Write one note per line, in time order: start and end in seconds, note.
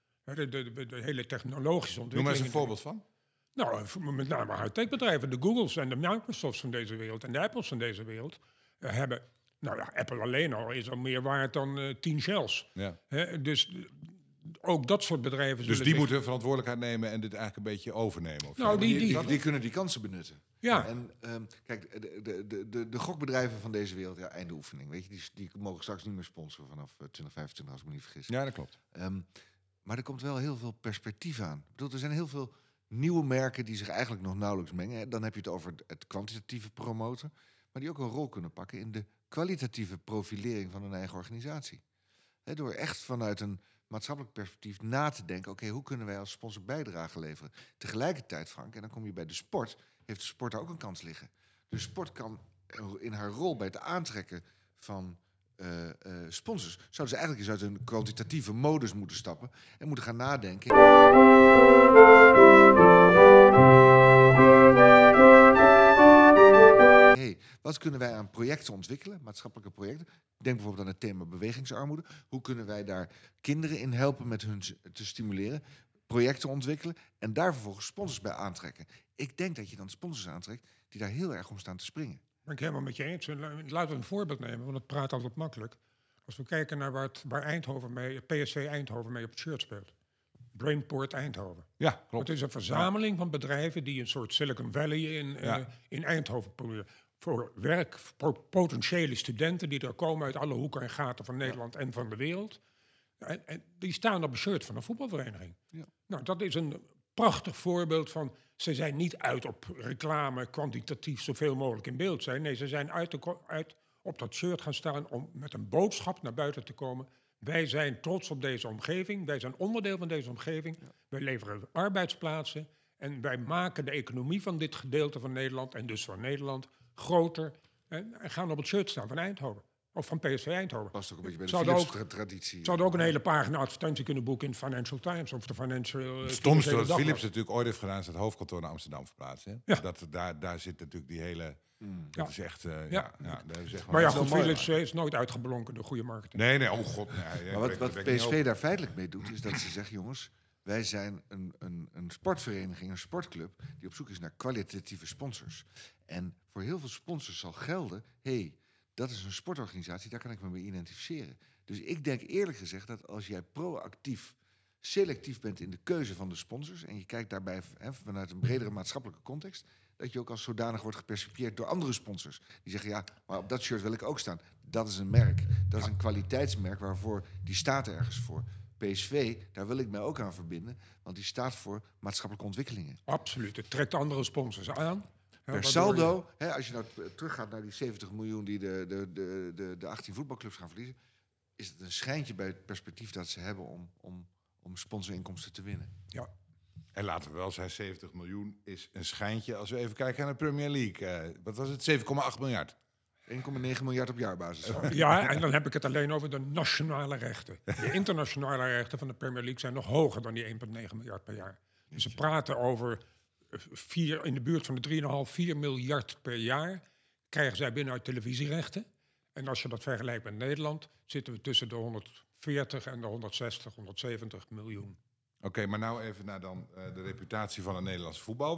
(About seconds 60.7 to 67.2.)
60.70 61.13 B3
60.70 61.10 D4
60.70 61.91 G4
60.70 61.12 D5
61.12 61.53 C4
61.12 63.12 C4
61.12 61.92 E5
61.55 61.92 B3
61.91 62.33 A3
61.91 62.31 A4
61.91 62.33 F5
62.33 62.75 G3
62.33 62.74 E4
62.33 62.74 E5
62.74 63.14 F3
62.74 63.13 A4
62.74 63.52 D5
63.12 63.54 G3
63.12 63.52 B3
63.12 64.34 G4
63.52 64.36 C3
63.52 64.33 C4
63.52 64.72 E5
64.35 64.73 C4
64.35 65.96 G4
64.35 64.75 C5
64.73 65.13 B3
64.73 65.16 D5
64.73 65.13 G5
65.13 65.56 C4
65.13 65.55 C5
65.13 65.53 E5
65.54 65.97 C#4
65.54 65.95 E5
65.54 66.35 A5
65.95 66.36 D4
65.95 66.35 F#4
65.95 67.15 D5
66.35 66.55 G3
66.35 67.15 G4
66.35 66.53 A#5
66.53 66.75 A3
66.53 66.73 A5
66.78 67.15 B3
66.78 67.15 G5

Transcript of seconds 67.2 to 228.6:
hey, wat kunnen wij aan projecten ontwikkelen, maatschappelijke projecten? Denk bijvoorbeeld aan het thema bewegingsarmoede. Hoe kunnen wij daar kinderen in helpen met hun te stimuleren? Projecten ontwikkelen en daar vervolgens sponsors bij aantrekken. Ik denk dat je dan sponsors aantrekt die daar heel erg om staan te springen. Ben ik helemaal met je eens. En la- Laten we een voorbeeld nemen, want het praat altijd makkelijk. Als we kijken naar waar, het, waar Eindhoven mee, PSV Eindhoven mee op het shirt speelt. Brainport Eindhoven. Ja, klopt. Het is een verzameling van bedrijven die een soort Silicon Valley in, eh, in Eindhoven proberen. Voor werk, voor potentiële studenten die er komen uit alle hoeken en gaten van Nederland en van de wereld. En, en die staan op een shirt van een voetbalvereniging. Ja. Nou, dat is een prachtig voorbeeld van... ze zijn niet uit op reclame, kwantitatief zoveel mogelijk in beeld zijn. Nee, ze zijn uit, de ko- uit op dat shirt gaan staan om met een boodschap naar buiten te komen. Wij zijn trots op deze omgeving. Wij zijn onderdeel van deze omgeving. Wij leveren arbeidsplaatsen. En wij maken de economie van dit gedeelte van Nederland... en dus van Nederland groter. En, en gaan op het shirt staan van Eindhoven. Of van PSV Eindhoven. Past ook een beetje bij de Zouden ook- Philips-traditie. Ze hadden ook een hele pagina advertentie kunnen boeken in Financial Times of de Financial. eh, Het stomste wat. Philips natuurlijk ooit heeft gedaan... is het hoofdkantoor naar Amsterdam verplaatsen. hè? Ja. Dat, daar, daar zit natuurlijk die hele... Dat Ja. is echt... eh, ja. Ja. Ja, daar hebben ze echt Maar ja, goed, Philips is nooit uitgeblonken door goede marketing. Nee, nee, oh god. Nee, Maar wat, wat PSV daar feitelijk mee doet, is dat ze zeggen: jongens, wij zijn een, een, een sportvereniging, een sportclub, die op zoek is naar kwalitatieve sponsors. En voor heel veel sponsors zal gelden: hé, hey, dat is een sportorganisatie, daar kan ik me mee identificeren. Dus ik denk eerlijk gezegd dat als jij proactief, selectief bent in de keuze van de sponsors, en je kijkt daarbij hè, vanuit een bredere maatschappelijke context, dat je ook als zodanig wordt gepercipieerd door andere sponsors. Die zeggen, ja, maar op dat shirt wil ik ook staan. Dat is een merk. Dat is een kwaliteitsmerk waarvoor, die staat ergens voor. PSV, daar wil ik mij ook aan verbinden, want die staat voor maatschappelijke ontwikkelingen. Absoluut. Het trekt andere sponsors aan. Per saldo, hè, als je nou teruggaat naar die 70 miljoen die de, de, de, de, de 18 voetbalclubs gaan verliezen, is het een schijntje bij het perspectief dat ze hebben om, om, om sponsorinkomsten te winnen. Ja. En laten we wel zijn, 70 miljoen is een schijntje. Als we even kijken naar de Premier League. eh, wat was het? 7,8 miljard. 1,9 miljard op jaarbasis. ja, en dan heb ik het alleen over de nationale rechten. De internationale rechten van de Premier League zijn nog hoger dan die 1,9 miljard per jaar. Dus ze praten over vier, in de buurt van de 3,5, 4 miljard per jaar krijgen zij binnen uit televisierechten. En als je dat vergelijkt met Nederland, zitten we tussen de 140 en de 160, 170 miljoen. Oké, maar nou even naar dan eh, de reputatie van het Nederlandse voetbal.